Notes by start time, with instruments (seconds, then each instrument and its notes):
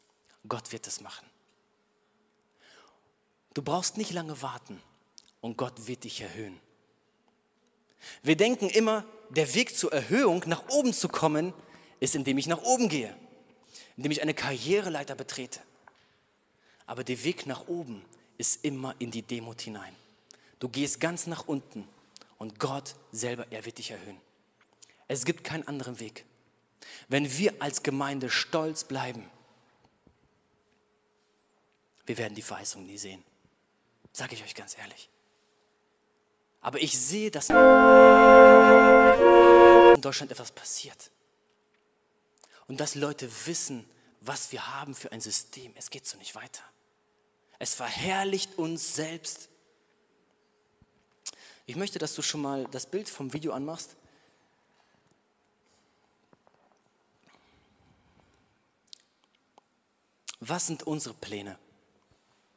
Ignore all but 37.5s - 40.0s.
37.50 cello A3, horn C4, saxophone C5, clarinet F5
39.13 cello A#3, clarinet C#5
39.19 horn F4, saxophone A#4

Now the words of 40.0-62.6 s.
in Deutschland etwas passiert. Und dass Leute wissen, was wir haben für ein System. Es geht so nicht weiter. Es verherrlicht uns selbst. Ich möchte, dass du schon mal das Bild vom Video anmachst. Was sind unsere Pläne?